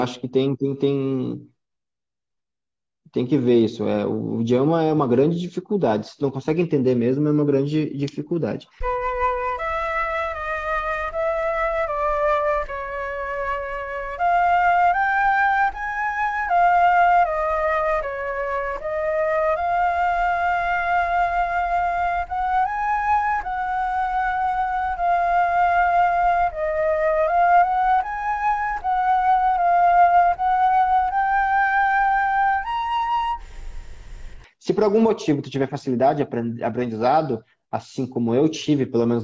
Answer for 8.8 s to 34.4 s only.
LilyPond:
\new Staff \with { instrumentName = "flute" } { \time 4/4 \tempo 4 = 78 b'4 e''4 dis''4 e''4 | d''4 cis''2 f''4 | g''4 gis''4 f''4 dis''4 | cis''4 dis''4 f''2~ |
f''4. fis''8 gis''4 fis''4~ | fis''4 f''2 dis''4 | f''8 fis''8 gis''4 fis''4 f''4 | fis''4 g''2 ais''4 | }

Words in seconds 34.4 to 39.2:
Se por algum motivo tu tiver facilidade de aprendizado, assim como eu tive, pelo menos